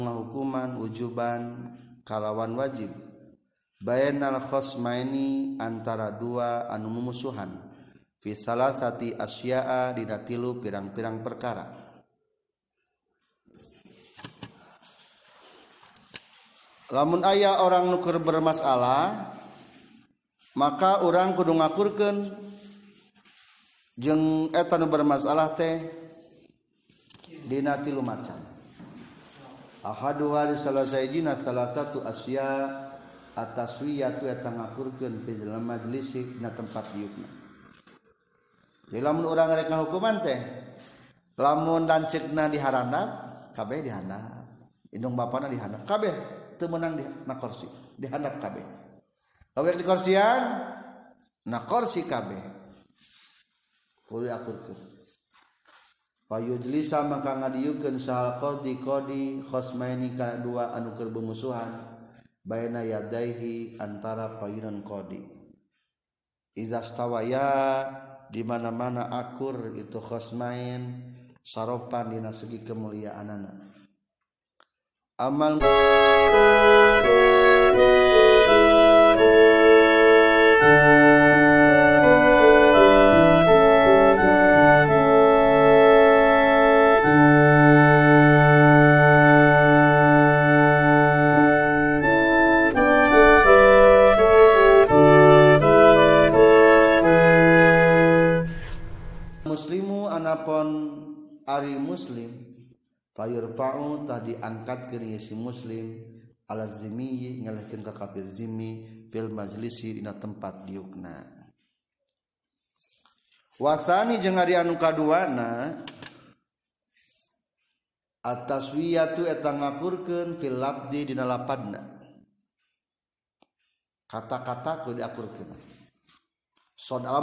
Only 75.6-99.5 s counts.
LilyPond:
<<
  \new Staff \with { instrumentName = "clarinet" } { \time 4/4 \tempo 4 = 84 e''2. dis''4 | e''4 cis''2 fis''4~ | fis''2 e''2 | fis''4 e''2. |
fis''1~ | fis''2. a''4 | g''8 fis''8 e''2 d''4 | e''8 d''8 cis''4 b'2 | }
  \new Staff \with { instrumentName = "oboe" } { \time 4/4 cis''4 b'4 cis''4 b'4~ | b'4 a'2.~ | a'4 b'2 a'4~ | a'1~ |
a'1~ | a'1 | d''2 cis''4 a'4 | b'4 a'4 gis'2 | }
  \new Staff \with { instrumentName = "horn" } { \time 4/4 gis'2 fis'2 | e'2. d'4~ | d'2. cis'4 | d'4 cis'2. |
d'1~ | d'2. e'4 | d'4 b'4 a'8 g'8 fis'4 | e'1 | }
  \new Staff \with { instrumentName = "tuba" } { \time 4/4 cis'4 gis4 ais4 b8 a8 | gis4 a2 d4 | d'8 cis'8 b8 a8 g8 e8 a8 g8 | fis8 d8 a2. |
d1~ | d2 d'4 cis'4 | b8 a8 g4 a4 d4 | gis4 a4 e2 | }
>>